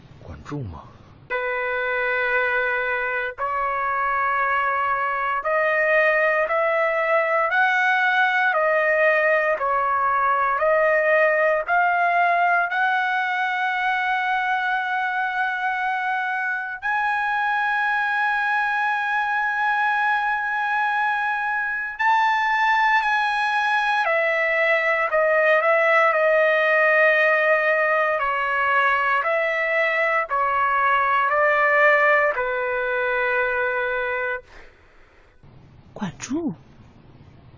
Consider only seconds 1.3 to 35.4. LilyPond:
\new Staff \with { instrumentName = "trumpet" } { \time 4/4 \tempo 4 = 58 b'2 cis''2 | dis''4 e''4 fis''4 dis''4 | cis''4 dis''4 f''4 fis''4~ | fis''2. gis''4~ |
gis''1 | a''4 gis''4 e''4 dis''8 e''8 | dis''2 cis''4 e''4 | cis''4 d''4 b'2 | }